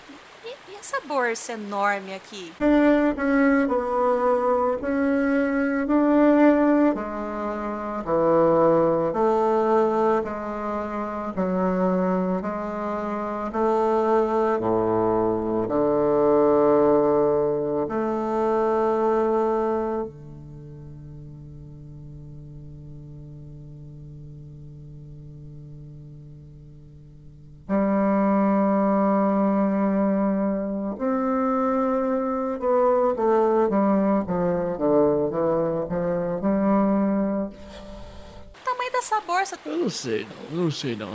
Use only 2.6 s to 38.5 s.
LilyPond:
\new Staff \with { instrumentName = "bassoon" } { \time 4/4 \tempo 4 = 55 d'8 cis'8 b4 cis'4 d'4 | gis4 e4 a4 gis4 | fis4 gis4 a4 a,4 | d2 a2 |
d1~ | d2. g4~ | g2 c'4. b8 | a8 g8 f8 d8 e8 f8 g4 | }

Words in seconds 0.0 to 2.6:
E, e essa bolsa enorme aqui?